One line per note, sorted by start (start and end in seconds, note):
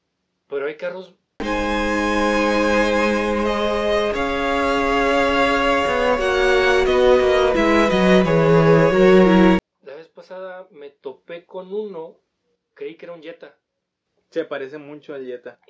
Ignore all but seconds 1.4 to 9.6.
1.40 4.13 G#3
1.40 3.46 D#4
1.40 4.13 C5
1.40 3.44 G#5
3.44 6.18 G#4
3.44 4.12 D#5
4.13 5.84 C#4
4.13 6.86 C#5
4.13 6.19 F5
5.86 6.18 B3
6.18 6.86 A#3
6.18 7.53 F#4
6.18 6.85 F#5
6.85 7.20 B3
6.85 8.92 B4
6.85 7.53 D#5
7.20 7.54 A#3
7.53 7.90 G#3
7.53 7.88 E4
7.53 7.89 E5
7.88 8.24 F#3
7.88 8.22 F#4
7.88 8.24 D#5
8.24 8.90 E3
8.24 8.91 G#4
8.24 9.59 C#5
8.90 9.58 F#3
8.90 9.25 F#4
8.90 9.59 A#4
9.25 9.59 E4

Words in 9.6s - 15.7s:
La vez pasada me topé con uno. Creí que era un Jetta. Se parece mucho al Jetta.